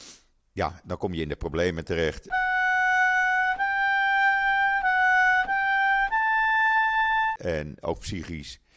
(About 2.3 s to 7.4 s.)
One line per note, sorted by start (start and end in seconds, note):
2.30 3.56 F#5
3.56 4.82 G5
4.82 5.45 F#5
5.46 6.09 G5
6.09 7.36 A5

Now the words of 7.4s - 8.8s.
En ook psychisch.